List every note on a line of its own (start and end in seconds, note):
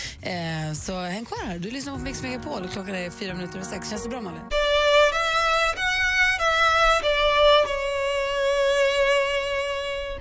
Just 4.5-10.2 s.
4.51 5.11 D5
5.11 5.75 E5
5.76 6.38 F#5
6.38 7.01 E5
7.02 7.65 D5
7.66 10.18 C#5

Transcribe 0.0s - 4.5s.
Eh, så häng kvar här. Du lyssnar på Mix Megapol och klockan är fyra minuter och sex. Känns det bra, Malin?